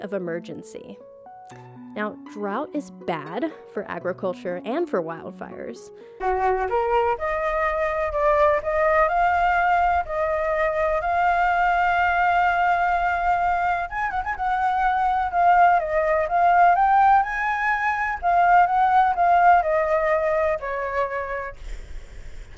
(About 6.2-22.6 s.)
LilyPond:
\new Staff \with { instrumentName = "flute" } { \time 4/4 \tempo 4 = 125 fis'4 ais'4 dis''2 | d''4 dis''4 f''2 | dis''2 f''2~ | f''1 |
gis''8 fis''16 gis''16 fis''2 f''4 | dis''4 f''4 g''4 gis''4~ | gis''4 f''4 fis''4 f''4 | dis''2 cis''2 | }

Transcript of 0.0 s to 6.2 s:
of emergency. Now, drought is bad for agriculture and for wildfires,